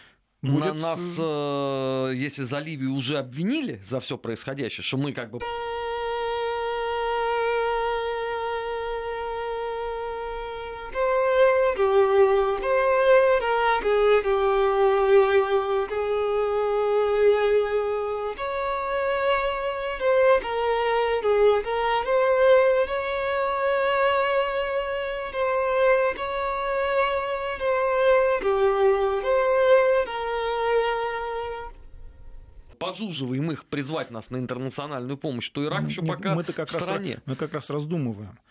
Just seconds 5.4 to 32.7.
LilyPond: \new Staff \with { instrumentName = "violin" } { \time 4/4 \tempo 4 = 73 ais'1~ | ais'2~ ais'8. c''4 g'16~ | g'8. c''4 ais'8 gis'8 g'4~ g'16~ | g'8. gis'2. cis''16~ |
cis''4.~ cis''16 c''8 ais'4 gis'8 ais'16~ | ais'16 c''4 cis''2~ cis''8.~ | cis''16 c''4 cis''4.~ cis''16 c''4 | g'4 c''4 ais'2 | }